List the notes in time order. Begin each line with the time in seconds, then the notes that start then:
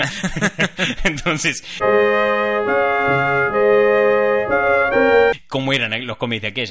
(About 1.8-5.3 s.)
1.80 G#3 G#4 C5 D#5
2.64 C#4 C#5 F5
3.06 C#3
3.47 G#3 C5 D#5
4.46 C#4 C#5 F5
4.91 C4 A#4 G5
5.10 A#3